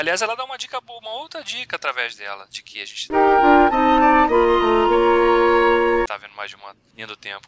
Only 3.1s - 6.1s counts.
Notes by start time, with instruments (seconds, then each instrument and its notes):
3.10 bassoon D#4, clarinet G4, oboe A#4, flute G5
3.39 bassoon D4, clarinet F4
3.69 bassoon C4, clarinet D#4, oboe D#5, flute A5
4.00 oboe D5
4.27 bassoon A#3, clarinet F4, oboe D#5, flute B5
4.47 flute C6
4.60 bassoon A3, flute A#5
4.87 bassoon A#3, oboe C#5